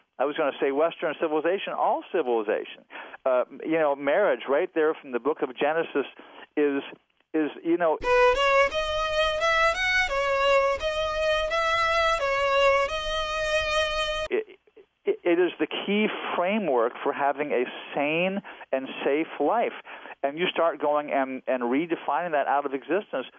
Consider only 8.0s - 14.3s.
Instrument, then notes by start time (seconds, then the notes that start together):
violin
8.03 B4
8.35 C#5
8.71 D#5
9.40 E5
9.74 F#5
10.08 C#5
10.80 D#5
11.49 E5
12.19 C#5
12.88 D#5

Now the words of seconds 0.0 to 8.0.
I was going to say Western civilization, all civilization. Uh, you know, marriage, right there from the book of Genesis, is is you know.